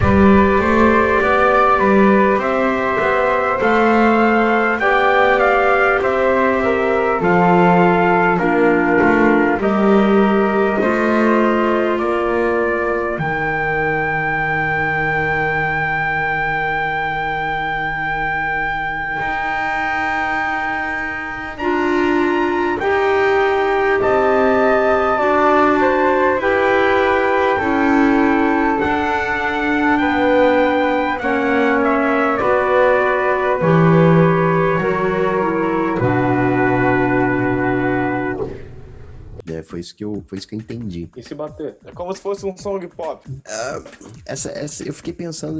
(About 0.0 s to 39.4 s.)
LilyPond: <<
  \new Staff \with { instrumentName = "trumpet" } { \time 4/4 \tempo 4 = 50 d''2 e''4 f''4 | g''8 f''8 e''4 f''4 ais'4 | dis''2 d''4 g''4~ | g''1~ |
g''2 ais''4 g''4 | a''2 g''2 | fis''4 g''4 fis''8 e''8 d''4 | cis''2 b'2 | }
  \new Staff \with { instrumentName = "flute" } { \time 4/4 b'8 c''8 d''8 b'8 c''2 | d''4 c''8 ais'8 a'4 f'4 | ais'4 c''4 ais'2~ | ais'1~ |
ais'1 | dis''4 d''8 c''8 b'4 a'4~ | a'4 b'4 cis''4 b'4~ | b'4 ais'4 fis'2 | }
  \new Staff \with { instrumentName = "clarinet" } { \time 4/4 g'2. a'4 | g'2 f'4 d'4 | g'4 f'2 dis'4~ | dis'1~ |
dis'2 f'4 g'4~ | g'4 fis'4 g'4 e'4 | d'2 cis'4 fis'4 | g'4 fis'8 e'8 d'2 | }
  \new Staff \with { instrumentName = "double bass" } { \time 4/4 g8 a8 b8 g8 c'8 b8 a4 | b4 c'4 f4 ais8 a8 | g4 a4 ais4 dis4~ | dis1 |
dis'2 d'4 dis'4 | c'4 d'4 e'4 cis'4 | d'4 b4 ais4 b4 | e4 fis4 b,2 | }
>>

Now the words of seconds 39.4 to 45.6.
Né? Foi isso que eu, foi isso que eu entendi. E se bater? É como se fosse um song pop. Uh, essa, essa, eu fiquei pensando